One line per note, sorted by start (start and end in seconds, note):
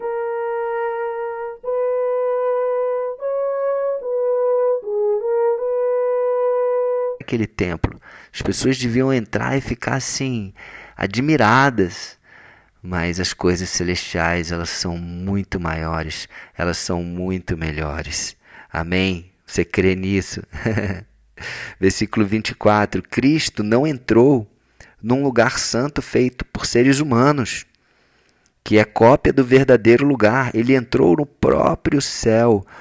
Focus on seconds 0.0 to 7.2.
0.00 1.60 A#4
1.63 3.19 B4
3.19 3.99 C#5
4.01 4.81 B4
4.82 5.20 G#4
5.20 5.57 A#4
5.57 7.17 B4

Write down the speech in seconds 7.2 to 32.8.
aquele templo. As pessoas deviam entrar e ficar assim admiradas. Mas as coisas celestiais, elas são muito maiores, elas são muito melhores. Amém? Você crê nisso? Versículo 24: Cristo não entrou num lugar santo feito por seres humanos, que é cópia do verdadeiro lugar. Ele entrou no próprio céu,